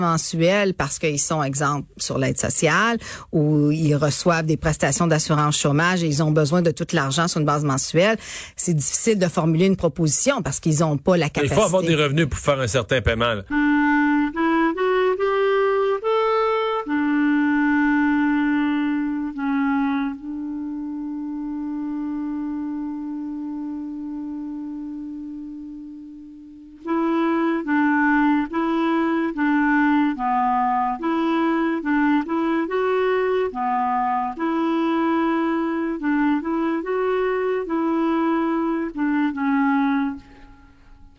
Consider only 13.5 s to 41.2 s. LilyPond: \new Staff \with { instrumentName = "clarinet" } { \time 4/4 \tempo 4 = 72 d'4 e'8 fis'8 g'4 a'4 | d'2. cis'4 | d'1~ | d'1 |
e'4 d'4 e'4 d'4 | b4 e'4 d'8 e'8 fis'4 | b4 e'2 d'8 e'8 | fis'4 e'4. d'8 cis'4 | }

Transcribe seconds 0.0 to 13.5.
mensuels parce qu'ils sont, exemple, sur l'aide sociale ou ils reçoivent des prestations d'assurance chômage et ils ont besoin de tout l'argent sur une base mensuelle, c'est difficile de formuler une proposition parce qu'ils n'ont pas la capacité. Il faut avoir des revenus pour faire un certain paiement.